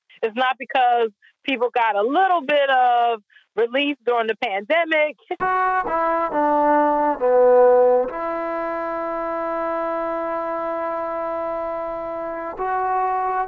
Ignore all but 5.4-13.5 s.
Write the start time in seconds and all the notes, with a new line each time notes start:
5.40 F#4
5.87 E4
6.31 D4
7.19 B3
8.09 E4
12.58 F#4